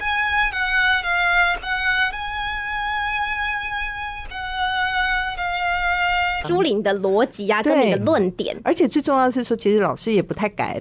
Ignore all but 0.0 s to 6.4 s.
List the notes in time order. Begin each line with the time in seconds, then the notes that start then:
0.00 G#5
0.52 F#5
1.03 F5
1.62 F#5
2.12 G#5
4.31 F#5
5.36 F5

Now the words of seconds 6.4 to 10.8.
梳理你的逻辑啊，跟对你的论点。而且最重要的是说，其实老师也不太改。